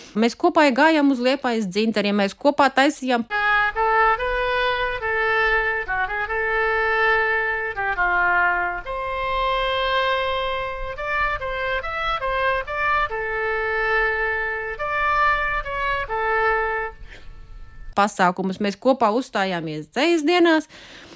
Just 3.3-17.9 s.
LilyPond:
\new Staff \with { instrumentName = "oboe" } { \time 4/4 \tempo 4 = 141 gis'4 a'4 b'2 | a'2 fis'8 gis'8 a'4~ | a'2~ a'8 g'8 f'4~ | f'4 c''2.~ |
c''2 d''4 c''4 | e''4 c''4 d''4 a'4~ | a'2. d''4~ | d''4 cis''4 a'2 | }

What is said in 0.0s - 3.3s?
Mēs kopā gājām uz liepais dzinteriem, mēs kopā taisījām